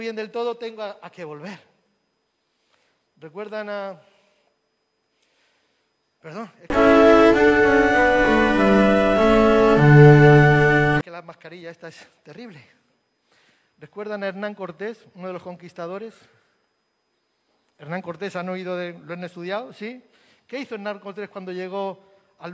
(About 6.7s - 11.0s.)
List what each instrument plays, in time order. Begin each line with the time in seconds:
6.70 double bass C#4, cello E4, viola A4, clarinet E5
7.32 double bass D4, cello D4, clarinet F#5
7.62 double bass C#4
7.93 double bass B3, viola B4
8.26 double bass A3
8.55 double bass G3, clarinet E5
9.16 double bass A3, cello C#4, viola A4
9.76 double bass D3, cello D4, clarinet F#5